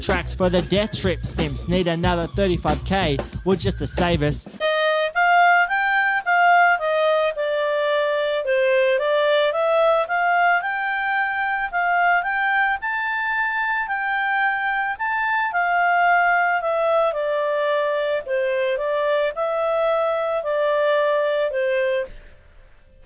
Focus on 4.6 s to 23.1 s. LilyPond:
\new Staff \with { instrumentName = "clarinet" } { \time 4/4 \tempo 4 = 110 dis''4 f''4 g''4 f''4 | dis''4 d''2 c''4 | d''4 e''4 f''4 g''4~ | g''4 f''4 g''4 a''4~ |
a''4 g''2 a''4 | f''2 e''4 d''4~ | d''4 c''4 d''4 e''4~ | e''4 d''2 c''4 | }